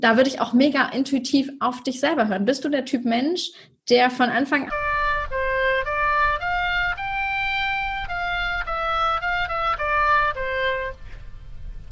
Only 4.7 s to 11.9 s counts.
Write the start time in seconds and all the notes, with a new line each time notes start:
4.70 D5
5.30 C5
5.84 D5
6.39 F5
6.97 G5
8.08 F5
8.66 E5
9.20 F5
9.48 E5
9.77 D5
10.35 C5